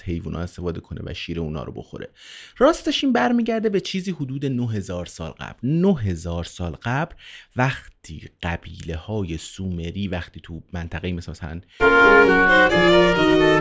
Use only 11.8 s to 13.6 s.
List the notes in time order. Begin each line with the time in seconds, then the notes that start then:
11.80 A#3 C#4 F4 A#4
12.04 G#3
12.25 F#3 F#4
12.48 D#4 C5
12.69 F3 F4 G#4 D5
12.91 A#4
13.15 D#3 F#4 D#5
13.39 A4